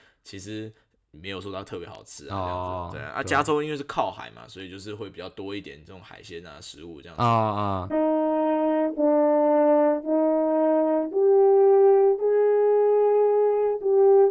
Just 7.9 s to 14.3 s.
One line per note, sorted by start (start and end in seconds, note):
7.90 8.95 D#4
8.96 10.03 D4
10.03 11.10 D#4
11.11 12.19 G4
12.19 13.79 G#4
13.81 14.31 G4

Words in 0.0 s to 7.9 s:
其实没有说到特别好吃啊，哦，这样子。对啊，啊，加州因为是靠海嘛，所以就是会比较多一点这种海鲜啊食物这样子啊啊。